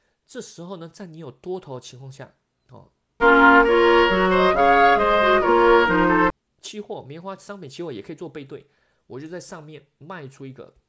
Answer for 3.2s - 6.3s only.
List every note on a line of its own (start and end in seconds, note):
3.20 4.09 A#3
3.20 3.66 C#4
3.20 3.64 F4
3.20 3.64 A#4
3.64 4.10 F4
3.64 4.30 A#4
3.64 4.33 C#5
4.09 4.53 F#3
4.09 4.53 F#4
4.30 4.52 C5
4.30 4.55 D#5
4.53 4.95 C#3
4.53 5.20 G#4
4.53 4.98 C#5
4.53 4.98 F5
4.95 5.40 G#3
4.95 5.40 C5
4.95 5.42 D#5
5.21 5.42 F#4
5.40 5.88 A#3
5.40 5.85 F4
5.40 6.07 A#4
5.40 5.87 C#5
5.85 6.30 F3
5.85 6.30 D#4
5.85 6.30 C5
6.08 6.30 A4